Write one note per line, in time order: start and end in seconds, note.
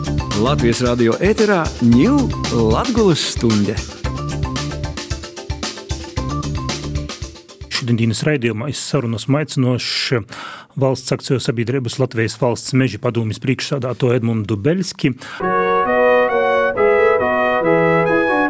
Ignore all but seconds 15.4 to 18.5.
15.40 15.84 F#3
15.40 16.74 F#4
15.40 15.85 A#4
15.40 15.86 C#5
15.84 16.29 B3
15.84 16.29 B4
15.84 16.28 D#5
16.28 16.73 A#3
16.28 16.73 C#5
16.28 16.73 F#5
16.73 16.97 G#3
16.73 17.20 G#4
16.73 18.50 B4
16.73 17.19 E5
16.97 17.19 A3
17.19 17.61 B3
17.19 17.64 F#4
17.19 17.63 D#5
17.61 18.05 E3
17.61 18.28 G#4
17.61 18.05 E5
18.05 18.30 E4
18.05 18.50 G#5
18.28 18.50 D4
18.28 18.50 F#4